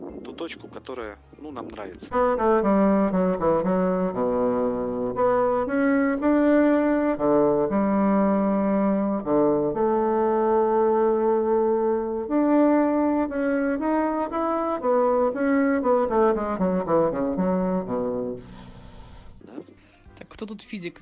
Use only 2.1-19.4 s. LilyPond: \new Staff \with { instrumentName = "bassoon" } { \time 4/4 \tempo 4 = 118 b8 a8 g4 fis8 e8 fis4 | b,2 b4 cis'4 | d'2 d4 g4~ | g2 d4 a4~ |
a1 | d'2 cis'4 dis'4 | e'4 b4 cis'4 b8 a8 | gis8 fis8 e8 cis8 fis4 b,4 | }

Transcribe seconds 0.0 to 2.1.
ту точку, которая ну, нам нравится.